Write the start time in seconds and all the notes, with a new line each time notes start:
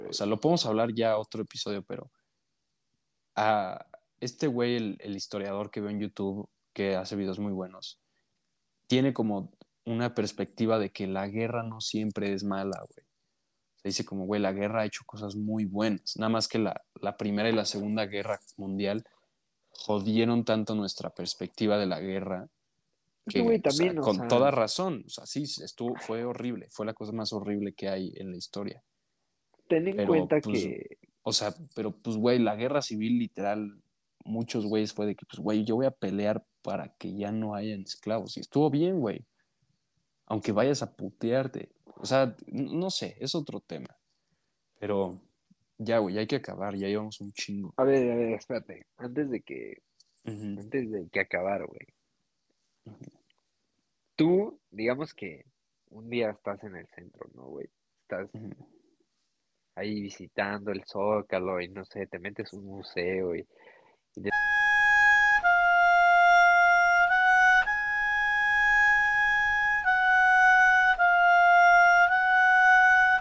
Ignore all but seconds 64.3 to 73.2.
64.30 G#5
65.42 F5
67.08 F#5
67.65 G#5
69.84 F#5
70.97 F5
72.08 F#5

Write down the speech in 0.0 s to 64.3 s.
o sea, lo podemos hablar ya otro episodio, pero a este güey, el, historiador que veo en YouTube, que hace videos muy buenos, tiene como una perspectiva de que la guerra no siempre es mala, güey. Dice como, güey, la guerra ha hecho cosas muy buenas. Nada más que la, la primera y la segunda guerra mundial jodieron tanto nuestra perspectiva de la guerra también, con toda razón, o sea, sí, estuvo, fue horrible, fue la cosa más horrible que hay en la historia. Ten en cuenta pues, que... O sea, pero pues, güey, la guerra civil literal, muchos güeyes fue de que, pues, güey, yo voy a pelear para que ya no hayan esclavos. Y estuvo bien, güey. Aunque vayas a putearte. O sea, no sé, es otro tema. Pero ya, güey, hay que acabar, ya llevamos un chingo. A ver, a ver, espérate. Antes de que... Antes de que acabar, güey. Tú, digamos que un día estás en el centro, ¿no, güey? Estás ahí visitando el Zócalo y no sé, te metes un museo y, de